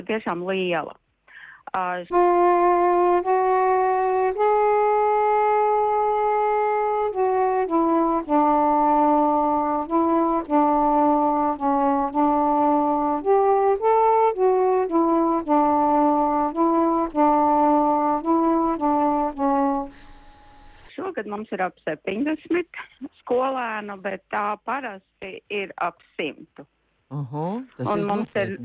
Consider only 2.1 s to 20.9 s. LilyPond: \new Staff \with { instrumentName = "saxophone" } { \time 4/4 \tempo 4 = 108 f'2 fis'2 | gis'1~ | gis'4 fis'4 e'4 d'4~ | d'2 e'4 d'4~ |
d'4 cis'4 d'2 | g'4 a'4 fis'4 e'4 | d'2 e'4 d'4~ | d'4 e'4 d'4 cis'4 | }